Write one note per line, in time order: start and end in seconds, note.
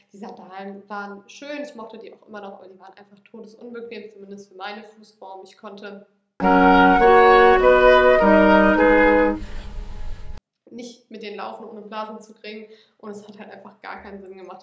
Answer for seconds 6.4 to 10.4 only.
6.40 6.98 F#3
6.40 6.99 C#4
6.40 7.00 A#4
6.40 7.59 F#5
6.98 7.57 A#3
6.98 8.20 F#4
6.98 7.59 C#5
7.59 8.18 B3
7.59 8.19 B4
7.59 8.75 D#5
8.19 8.76 G3
8.19 9.38 D#4
8.19 8.77 A#4
8.75 9.34 G#3
8.75 9.36 G#4
8.75 9.34 B4